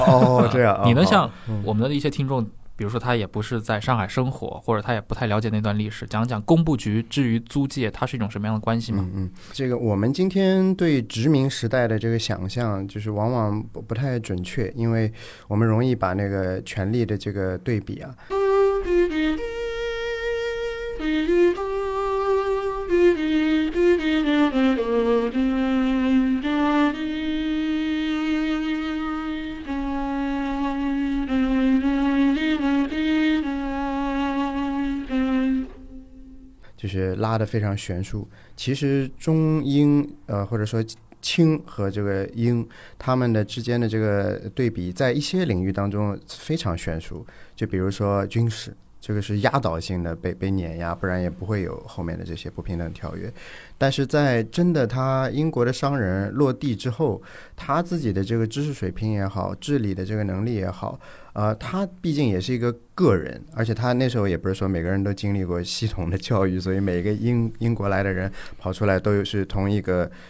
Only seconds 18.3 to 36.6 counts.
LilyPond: \new Staff \with { instrumentName = "viola" } { \time 4/4 \tempo 4 = 111 g'4 f'8 dis'8 ais'2~ | ais'4 dis'8 f'8 g'2~ | g'8 f'8 dis'4 f'8 dis'8 d'8 c'8 | ais4 c'2 d'4 |
dis'1~ | dis'4 cis'2. | c'4 cis'4 dis'8 cis'8 dis'4 | cis'2. c'4 | }